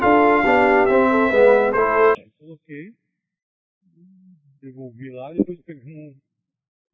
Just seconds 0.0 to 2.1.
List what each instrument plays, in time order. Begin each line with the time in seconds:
0.00 tuba D4, trombone F4, horn A4, trumpet F5
0.44 tuba B3, trombone D4, horn G4
0.85 tuba C4, trombone C4, trumpet E5
1.10 horn A4
1.29 tuba G#3, trombone B3, horn B4
1.72 tuba A3, trombone E4, horn A4, trumpet C5